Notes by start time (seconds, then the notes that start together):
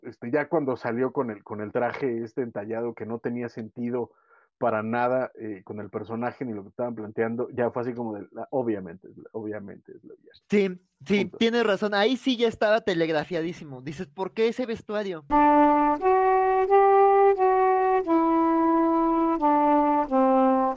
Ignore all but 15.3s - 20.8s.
15.30 D4
15.99 F#4
16.66 G4
17.34 F#4
18.02 E4
19.38 D4
20.07 C4